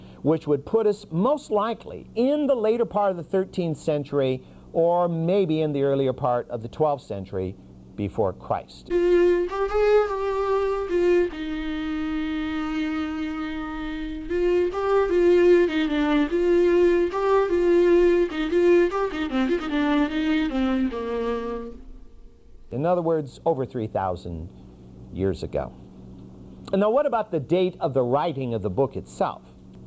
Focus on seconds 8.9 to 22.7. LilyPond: \new Staff \with { instrumentName = "viola" } { \time 4/4 \tempo 4 = 150 f'4. g'8 gis'4 g'4~ | g'4 f'4 dis'2~ | dis'1~ | dis'4. f'4 g'4 f'8~ |
f'4 dis'8 d'4 f'4.~ | f'8 g'4 f'2 dis'8 | f'4 g'8 dis'8 c'8 f'16 dis'16 d'4 | dis'4 c'4 ais2 | }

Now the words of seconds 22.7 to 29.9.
In other words, over 3,000 years ago. Now, what about the date of the writing of the book itself?